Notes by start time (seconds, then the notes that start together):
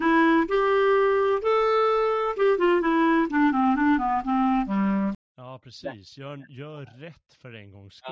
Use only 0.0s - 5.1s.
0.00 E4
0.48 G4
1.42 A4
2.37 G4
2.58 F4
2.81 E4
3.29 D4
3.52 C4
3.75 D4
3.98 B3
4.24 C4
4.65 G3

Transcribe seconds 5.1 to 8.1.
Ja, precis. Gör, gör rätt för en gångs skull.